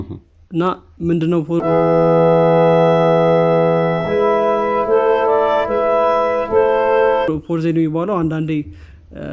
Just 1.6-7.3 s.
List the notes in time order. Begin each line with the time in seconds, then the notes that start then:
1.60 E3 B3 G#4 E5
4.04 G#3 E4 B4
4.86 A3 A4 C5
5.26 D5
5.66 G#3 B4 E5
6.46 A3 A4 C5